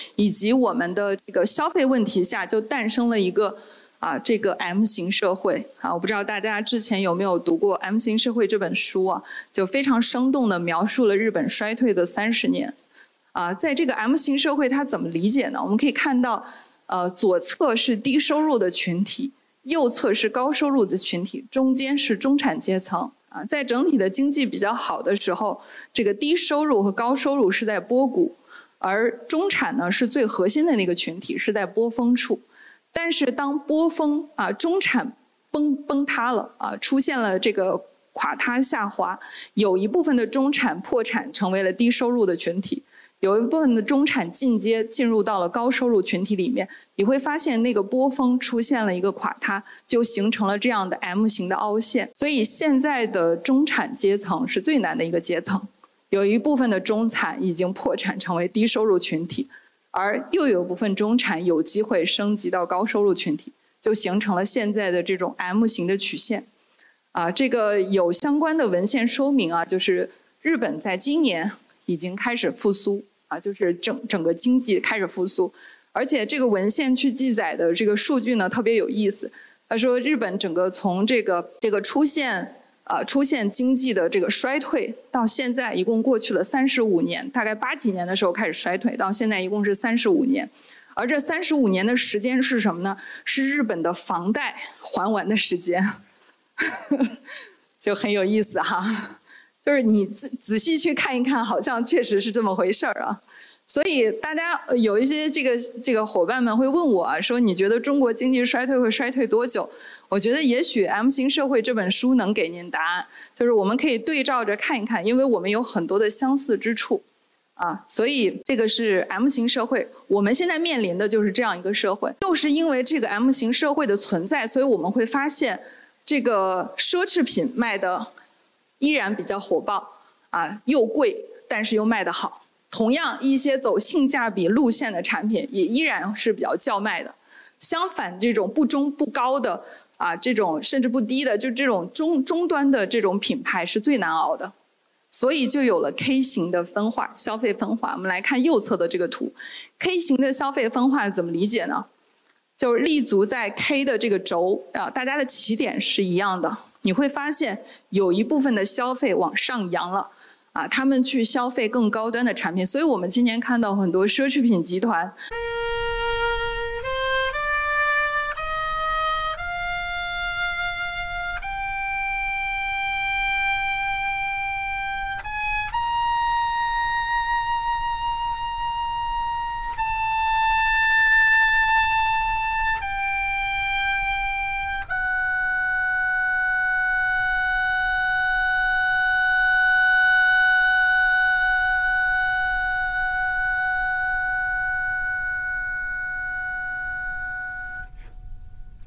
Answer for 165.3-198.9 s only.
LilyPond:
\new Staff \with { instrumentName = "oboe" } { \time 4/4 \tempo 4 = 59 ais'4. c''8 d''4 dis''4 | f''2 g''2~ | g''4.~ g''16 gis''8 ais''4.~ ais''16~ | ais''2~ ais''16 a''4.~ a''16~ |
a''4~ a''16 g''2 fis''8.~ | fis''1~ | fis''1~ | fis''1 | }